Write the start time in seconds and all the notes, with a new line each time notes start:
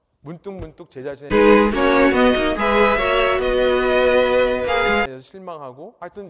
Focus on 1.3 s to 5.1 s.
1.30 G#3 D#4 G#4 B4
1.72 A#3 C#4 F#4 C#5
2.11 B3 D#5
2.35 A#3 D#4
2.56 G#3 G#4 B4 E5
2.96 A#3 F#4 C#5
3.38 B3 B4 D#5
4.64 A#3 G#4 F5
4.87 G#3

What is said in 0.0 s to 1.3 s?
문득 문득 제 자신에